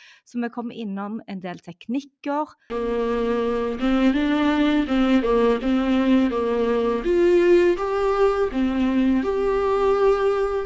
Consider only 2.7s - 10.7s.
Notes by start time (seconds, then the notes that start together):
2.70 A#3
3.79 C4
4.13 D4
4.87 C4
5.22 A#3
5.61 C4
6.30 A#3
7.04 F4
7.77 G4
8.51 C4
9.23 G4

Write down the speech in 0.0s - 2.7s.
Så vi kommer innom en del teknikker